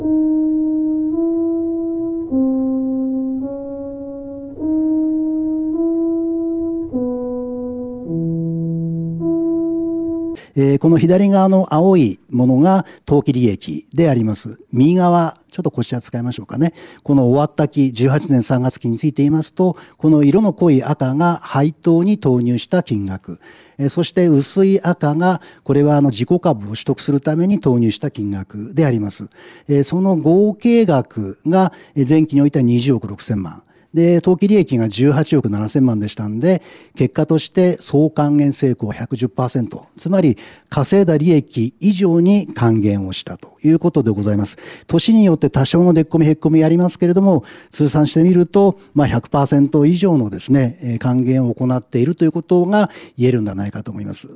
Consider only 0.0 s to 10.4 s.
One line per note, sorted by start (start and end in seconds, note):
0.00 1.11 D#4
1.11 2.27 E4
2.30 3.40 C4
3.40 4.55 C#4
4.59 5.72 D#4
5.72 6.88 E4
6.92 8.05 B3
8.05 9.19 E3
9.19 10.35 E4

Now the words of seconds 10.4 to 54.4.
えー、この左側の青いものが当期利益であります。右側ちょっとこちら使いましょうかね。この終わった期、18年3月期について言いますと、この色の濃い赤が配当に投入した金額。そして薄い赤が、これはあの自己株を取得するために投入した金額であります。その合計額が前期においては20億6千万。で、当期利益が18億7000万でしたんで、結果として総還元成功110%、つまり 稼いだ利益以上に還元をしたということでございます。年によって多少の出っ込みへっ込みありますけれども、通算してみると、まあ100%以上のですね、還元を行っているということが言えるんではないかと思います。